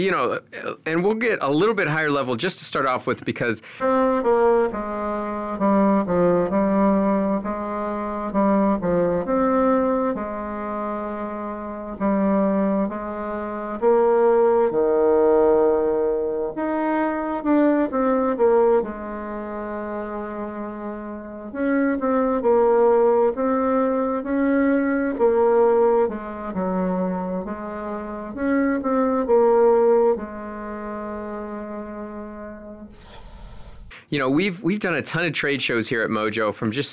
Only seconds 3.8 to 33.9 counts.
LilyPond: \new Staff \with { instrumentName = "bassoon" } { \time 4/4 \tempo 4 = 66 c'8 ais8 gis4 g8 f8 g4 | gis4 g8 f8 c'4 gis4~ | gis4 g4 gis4 ais4 | dis2 dis'4 d'8 c'8 |
ais8 gis2. cis'8 | c'8 ais4 c'4 cis'4 ais8~ | ais8 gis8 fis4 gis4 cis'8 c'8 | ais4 gis2. | }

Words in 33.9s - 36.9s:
you know we've we've done a ton of trade shows here at Mojo, from just